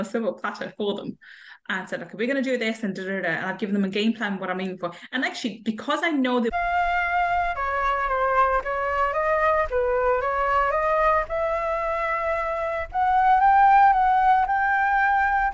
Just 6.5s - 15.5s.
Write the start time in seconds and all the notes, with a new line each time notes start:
6.51 F5
7.55 C#5
8.08 C5
8.64 C#5
9.13 D#5
9.70 B4
10.21 C#5
10.71 D#5
11.28 E5
12.92 F#5
13.40 G5
13.92 F#5
14.46 G5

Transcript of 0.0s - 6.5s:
silver platter for them and said, okay, we're going to do this and da, da, da, and I've given them a game plan, what I'm aiming for. And actually, because I know they